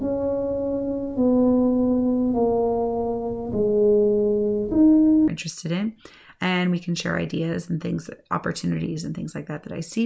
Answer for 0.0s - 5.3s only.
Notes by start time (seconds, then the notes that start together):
0.00 C#4
1.16 B3
2.33 A#3
3.52 G#3
4.71 D#4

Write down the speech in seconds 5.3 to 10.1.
interested in. And we can share ideas and things, opportunities and things like that that I see